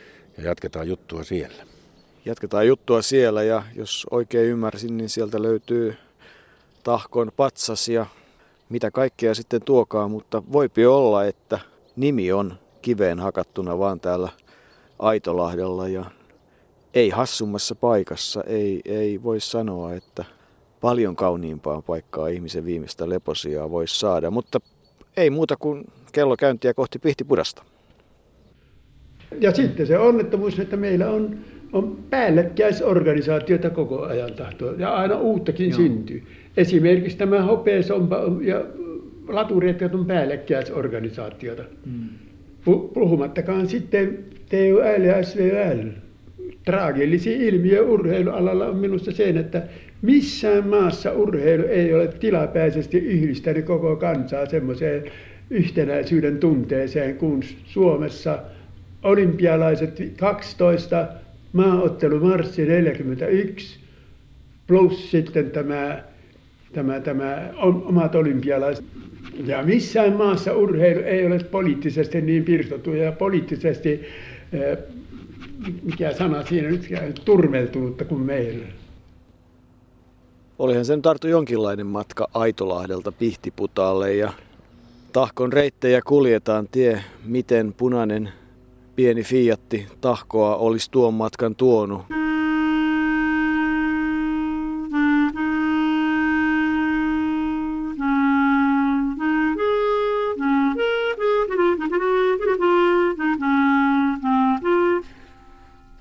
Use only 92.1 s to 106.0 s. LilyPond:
\new Staff \with { instrumentName = "clarinet" } { \time 4/4 \tempo 4 = 149 dis'1~ | dis'2. d'4 | dis'1~ | dis'2~ dis'8 cis'4.~ |
cis'4. dis'4 gis'4.~ | gis'8 cis'4 ais'4 gis'8. fis'16 f'8 | dis'16 f'16 fis'4 gis'16 fis'16 f'4. dis'8 | cis'2 c'4 f'4 | }